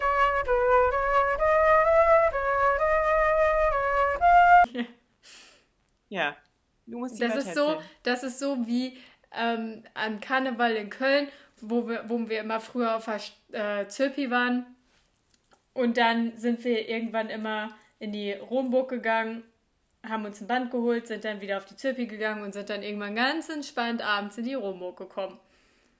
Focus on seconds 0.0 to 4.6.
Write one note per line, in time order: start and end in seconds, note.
0.00 0.45 C#5
0.46 0.91 B4
0.91 1.37 C#5
1.38 1.84 D#5
1.84 2.30 E5
2.32 2.78 C#5
2.78 3.71 D#5
3.71 4.17 C#5
4.19 4.64 F5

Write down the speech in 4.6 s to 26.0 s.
Ja. Ja. Du musst die Das ist so, das ist so wie ähm, an Karneval in Köln, wo wir, wo wir immer früher auf der äh, Zirpi waren. Und dann sind wir irgendwann immer in die Romburg gegangen, haben uns ein Band geholt, sind dann wieder auf die Zirpi gegangen und sind dann irgendwann ganz entspannt abends in die Romburg gekommen.